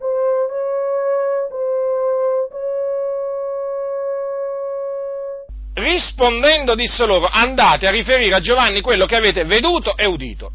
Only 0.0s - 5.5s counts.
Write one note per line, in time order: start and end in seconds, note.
0.00 0.49 C5
0.49 1.49 C#5
1.50 2.50 C5
2.50 5.49 C#5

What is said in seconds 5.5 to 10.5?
rispondendo disse loro, andate a riferire a Giovanni quello che avete veduto e udito.